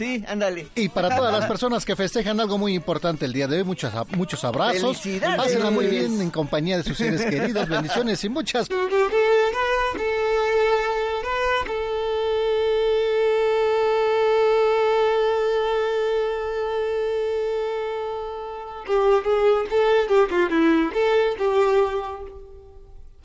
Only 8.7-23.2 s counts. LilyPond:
\new Staff \with { instrumentName = "violin" } { \time 4/4 \tempo 4 = 142 fis'8 g'8 a'4 b'4 a'4~ | a'2 b'4 a'4~ | a'1~ | a'1~ |
a'1~ | a'1 | g'4 gis'4 a'4 g'8 f'8 | e'4 a'4 g'2 | }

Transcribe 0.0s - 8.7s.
Sí, ándale. Y para todas las personas que festejan algo muy importante el día de hoy, muchos, muchos abrazos. Felicidades. Pásenla muy bien en compañía de sus seres queridos. Bendiciones y muchas,